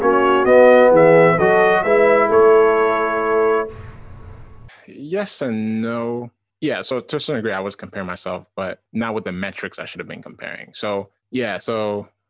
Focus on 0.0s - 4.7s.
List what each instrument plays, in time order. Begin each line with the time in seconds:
0.00 tuba A#3, trombone C#4, horn F#4, trumpet C#5
0.45 tuba B3, trombone B3, trumpet D#5
0.90 tuba E3, horn G#4, trumpet E5
1.36 tuba F#3, trombone F#4, horn A4, trumpet D#5
1.83 tuba G#3, trombone E4, horn B4, trumpet E5
2.28 tuba A3, horn A4, trumpet C#5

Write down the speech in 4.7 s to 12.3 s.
yes and no. Yeah so to a certain degree i was comparing myself but not with the metrics i should have been comparing. So yeah so